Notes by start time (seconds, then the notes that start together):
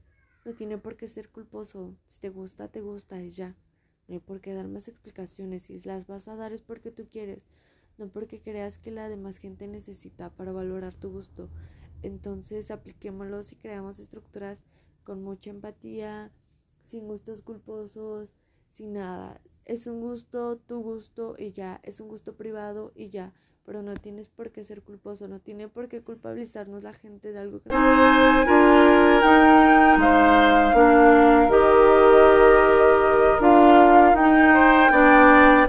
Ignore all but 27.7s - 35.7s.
27.70 C4 D#4 C5 G#5
28.45 D4 F4 A#4
29.21 D#4 G5
29.96 G#3 C5 F5
30.73 A#3 D4 A#4
31.47 D#3 G4 D#5
33.39 D4 F4 F5
34.13 D#4 G5
34.19 D#4
34.53 C5
34.91 B3 D4 D5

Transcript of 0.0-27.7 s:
No tiene por qué ser culposo. Si te gusta, te gusta y ya. No hay por qué dar más explicaciones. Si las vas a dar es porque tú quieres, no porque creas que la demás gente necesita para valorar tu gusto. Entonces apliquémoslo y creamos estructuras con mucha empatía, sin gustos culposos, sin nada. Es un gusto, tu gusto y ya, es un gusto privado y ya, pero no tienes por qué ser culposo, no tiene por qué culpabilizarnos la gente de algo que